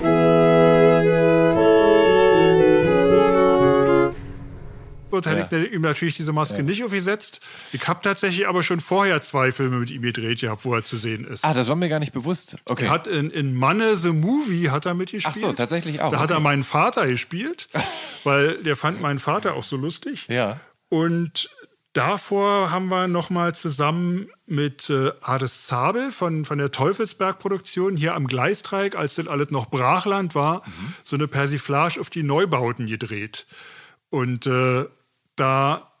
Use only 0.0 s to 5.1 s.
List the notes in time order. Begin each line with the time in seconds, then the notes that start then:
0.00 E3 B3 G#4 E5
1.03 E4 B4
1.55 A3 A4 C#5
1.79 G#3
2.06 F#3 F#4
2.31 E3
2.56 D#3 B4
2.82 F3 C#4 G#4
3.08 F#3 A4
3.34 F#4
3.59 C#3 G#4
3.86 F4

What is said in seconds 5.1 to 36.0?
wird, hätte Ja. ich ihm natürlich diese Maske nicht aufgesetzt. Ich habe tatsächlich aber schon vorher zwei Filme mit ihm gedreht gehabt, wo er zu sehen ist. Ah, das war mir gar nicht bewusst. Okay. Er hat in, in Manne the Movie hat er mitgespielt. Ach so, tatsächlich auch, Da hat er okay. meinen Vater gespielt, weil der fand meinen Vater auch so lustig. Ja. Und davor haben wir noch mal zusammen mit äh, Hades Zabel von, von der Teufelsberg-Produktion hier am Gleisdreieck, als das alles noch Brachland war, so eine Persiflage auf die Neubauten gedreht. Und äh, da